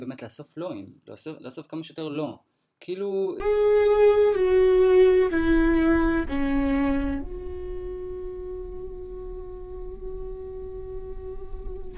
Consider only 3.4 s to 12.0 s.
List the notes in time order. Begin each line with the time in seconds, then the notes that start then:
3.40 G#4
4.34 F#4
5.30 E4
6.28 C#4
7.21 F#4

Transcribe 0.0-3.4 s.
באמת לאסוף לואים, לאסוף, לאסוף כמה שיותר לא. כאילו,